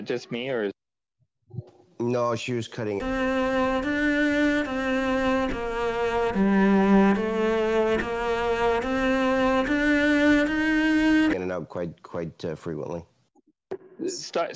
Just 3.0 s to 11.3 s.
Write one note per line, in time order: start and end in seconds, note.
3.00 3.83 C4
3.83 4.65 D4
4.65 5.48 C4
5.52 6.34 A#3
6.34 7.16 G3
7.16 7.99 A3
8.00 8.82 A#3
8.82 9.66 C4
9.67 10.47 D4
10.47 11.30 D#4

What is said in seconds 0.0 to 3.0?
just me or? Is... No, she was cutting